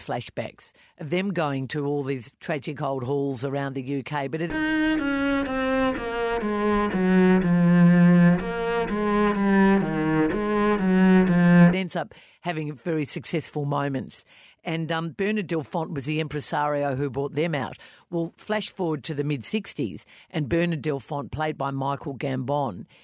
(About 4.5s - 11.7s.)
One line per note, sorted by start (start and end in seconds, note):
4.50 4.98 D#4
4.98 5.45 C#4
5.45 5.94 C4
5.96 6.41 A#3
6.41 6.89 G#3
6.93 7.41 F#3
7.42 8.39 F3
8.39 8.88 A#3
8.89 9.35 G#3
9.35 9.81 G3
9.81 10.29 D#3
10.32 10.78 G#3
10.78 11.27 F#3
11.27 11.73 F3